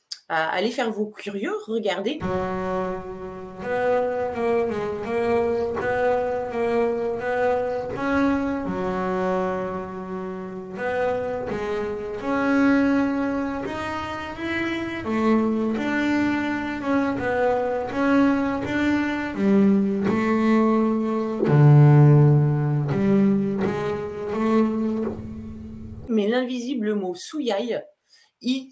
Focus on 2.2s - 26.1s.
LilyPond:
\new Staff \with { instrumentName = "double bass" } { \time 4/4 \tempo 4 = 84 fis2 b4 ais8 gis8 | ais4 b4 ais4 b4 | cis'4 fis2. | b4 gis4 cis'2 |
dis'4 e'4 a4 d'4~ | d'8 cis'8 b4 cis'4 d'4 | g4 a2 d4~ | d4 g4 gis4 a4 | }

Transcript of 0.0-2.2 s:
faire vos curieux, regardez.